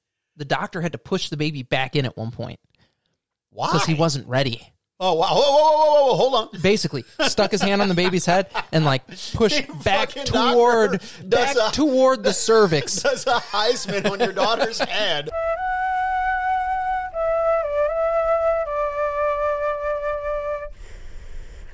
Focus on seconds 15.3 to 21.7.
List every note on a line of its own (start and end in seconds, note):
15.30 15.56 E5
15.56 17.11 F#5
17.12 17.63 E5
17.63 17.88 D5
17.88 18.65 E5
18.65 20.72 D5